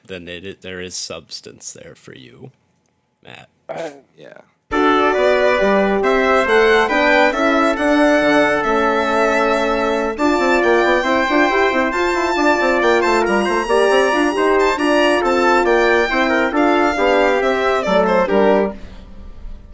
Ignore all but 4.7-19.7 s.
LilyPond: <<
  \new Staff \with { instrumentName = "violin" } { \time 4/4 \tempo 4 = 137 d''2. e''4 | fis''4 g''4 e''4 fis''4~ | fis''4 e''2.~ | e''8 a''4 g''2~ g''8~ |
g''8 a''2 g''8 a''8 ais''8~ | ais''2~ ais''8 a''8 ais''4 | a''4 g''2 f''4~ | f''4 e''4 d''8 c''8 ais'4 | }
  \new Staff \with { instrumentName = "trumpet" } { \time 4/4 a'4 b'2 c''4~ | c''4 b'4 a'2~ | a'1~ | a'8 d''2 c''4.~ |
c''4. d''4. c''8 ais'8 | c''8 d''4. c''4 d''4 | a'4 d''4 c''8 ais'8 a'4 | g'2 a'4 g'4 | }
  \new Staff \with { instrumentName = "horn" } { \time 4/4 fis'2 g'2 | a'4 d'4 e'4 d'4~ | d'4 cis'2.~ | cis'8 f'2 e'8 f'8 g'8 |
e'8 f'2.~ f'8~ | f'8 g'4 f'8 g'4 f'4~ | f'2 e'4 f'4 | d'4 c'4 a4 d'4 | }
  \new Staff \with { instrumentName = "bassoon" } { \time 4/4 d'4 b4 g4 c'4 | a4 b4 cis'4 d'4 | d4 a2.~ | a8 d'8 c'8 ais8 b8 c'8 d'8 e'8 |
c'8 f'8 e'8 d'8 c'8 ais8 a8 g8 | a8 ais8 c'8 d'8 dis'4 d'4 | c'4 ais4 c'4 d'4 | b4 c'4 fis4 g4 | }
>>